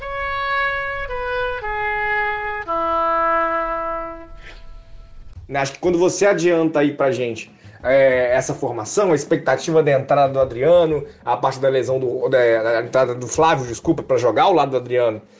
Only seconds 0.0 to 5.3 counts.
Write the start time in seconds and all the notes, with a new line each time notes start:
0.00 C#5
1.08 B4
1.61 G#4
2.66 E4